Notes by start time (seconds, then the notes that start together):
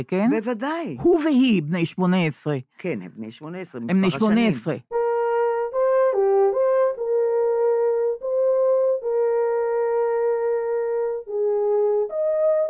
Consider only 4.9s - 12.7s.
4.91 A#4
5.72 C5
6.13 G4
6.53 C5
6.97 A#4
8.21 C5
9.02 A#4
11.26 G#4
12.09 D#5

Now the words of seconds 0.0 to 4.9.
כן? בוודאי. הוא והיא בני 18. כן, הם בני 18, הם בני מספר 18.